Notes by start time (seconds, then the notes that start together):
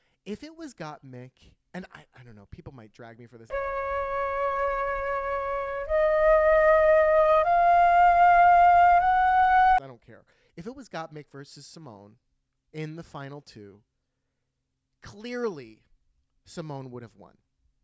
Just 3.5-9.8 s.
3.50 C#5
5.86 D#5
7.43 F5
8.99 F#5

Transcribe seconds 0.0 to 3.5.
If it was Gottmik, and I, I don't know, people might drag me for this.